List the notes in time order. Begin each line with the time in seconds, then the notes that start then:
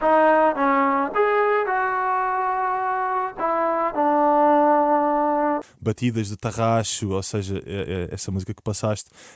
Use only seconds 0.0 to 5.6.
0.01 D#4
0.55 C#4
1.14 G#4
1.66 F#4
3.39 E4
3.94 D4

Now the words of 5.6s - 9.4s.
batidas de tarraxo, ou seja, é- é- essa música que passaste